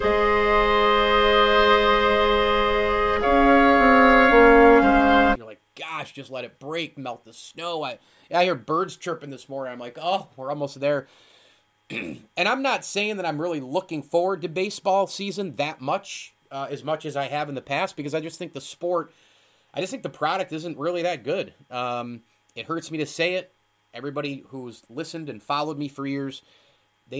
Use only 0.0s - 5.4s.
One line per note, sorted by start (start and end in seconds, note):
0.00 3.24 G#3
0.00 4.28 G#4
0.00 3.19 C5
0.00 3.21 D#5
3.21 3.78 C#4
3.21 4.82 C#5
3.21 5.35 F5
3.78 4.30 C4
4.28 4.81 A#3
4.28 5.35 C#4
4.81 5.35 G#3
4.81 5.35 C5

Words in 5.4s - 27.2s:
You're like, gosh, just let it break, melt the snow. I I hear birds chirping this morning. I'm like, oh, we're almost there. and I'm not saying that I'm really looking forward to baseball season that much, uh, as much as I have in the past, because I just think the sport, I just think the product isn't really that good. Um, it hurts me to say it. Everybody who's listened and followed me for years, they